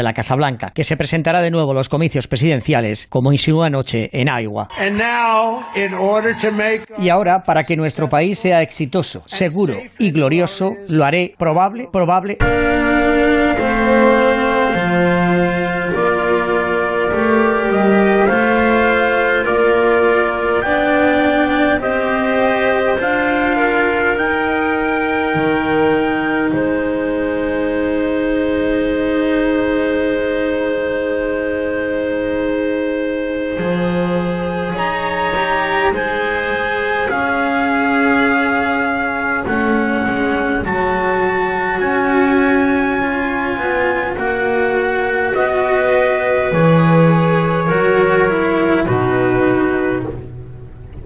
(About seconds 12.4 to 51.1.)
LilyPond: <<
  \new Staff \with { instrumentName = "trumpet" } { \time 4/4 \tempo 4 = 51 f''2. d''4~ | d''8 dis''8 f''4 d''4 g''4 | dis''4 f''4 g''2 | gis''1~ |
gis''2. ais''4 | gis''4 f''2 fis''4 | a''4 gis''2 fis''4 | dis''4 cis''2 b'4 | }
  \new Staff \with { instrumentName = "clarinet" } { \time 4/4 ais'4 c''2 ais'4~ | ais'4 c''4 ais'4 d''4 | c''4. ais'2~ ais'8 | c''1~ |
c''2. cis''4 | c''4 cis''2.~ | cis''1 | b'2 ais'4 fis'4 | }
  \new Staff \with { instrumentName = "cello" } { \time 4/4 d'4 c'4 f'2 | g'4 f'2 d'4 | g'4 f'4 dis'2~ | dis'1~ |
dis'2 gis'4. g'8 | gis'2. cis'4 | fis'2 f'4 fis'4~ | fis'4 gis'4 fis'8 e'8 dis'4 | }
  \new Staff \with { instrumentName = "double bass" } { \time 4/4 ais4 a4 f4 ais4 | a8 g8 a4 ais4 b4 | c'4 d'4 dis'4 dis4 | gis1~ |
gis2 f4 dis'4 | gis4 cis'2 a8 gis8 | fis4 cis'4. b8 ais4 | b4 e4 fis4 b,4 | }
>>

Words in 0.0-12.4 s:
la Casa Blanca, que se presentará de nuevo a los comicios presidenciales, como insinuó anoche en Iowa. Y ahora, para que nuestro país sea exitoso, seguro y glorioso, lo haré probable, probable,